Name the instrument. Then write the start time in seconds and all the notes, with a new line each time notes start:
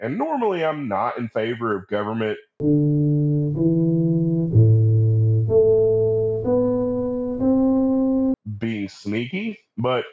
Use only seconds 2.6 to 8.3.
tuba
2.60 D3
3.56 E3
4.53 A2
5.48 A3
6.44 B3
7.40 C4